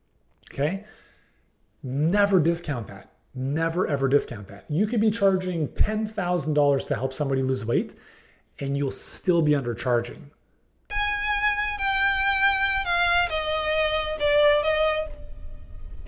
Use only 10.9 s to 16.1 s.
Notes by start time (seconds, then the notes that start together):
10.90 G#5
11.78 G5
12.84 F5
13.29 D#5
14.19 D5
14.62 D#5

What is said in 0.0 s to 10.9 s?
Okay? Never discount that. Never ever discount that. You could be charging $10,000 to help somebody lose weight and you'll still be undercharging.